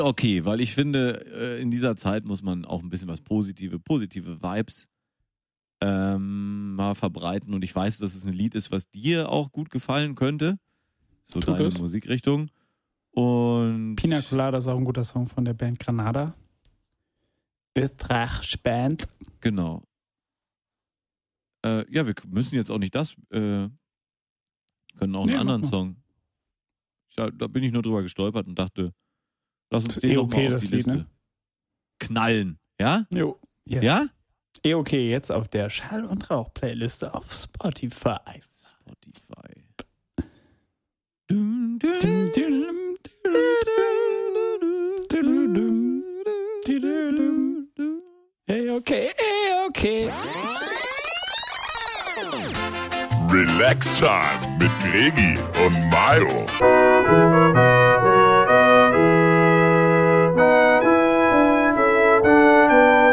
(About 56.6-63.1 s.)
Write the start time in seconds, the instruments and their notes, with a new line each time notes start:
56.60 tuba B3, trombone D#4, horn F#4, trumpet B4
57.04 tuba E3, trombone E4, horn G#4
57.31 horn A#4, trumpet C#5
57.53 tuba B2, trombone F#4, horn B4, trumpet D#5
58.00 tuba F#3, horn A#4, trumpet C#5
58.45 tuba B3, horn B4, trumpet D#5
58.92 tuba E3, trombone G#4, trumpet E5
60.34 tuba B3, trombone D#4, trumpet F#5
60.80 tuba E4, trombone E4, trumpet G#5
61.30 tuba D4
61.75 tuba C#4, horn A4, trumpet E5
62.23 tuba D4, trombone D4, trumpet F#5
62.68 tuba B3, horn B4, trumpet G5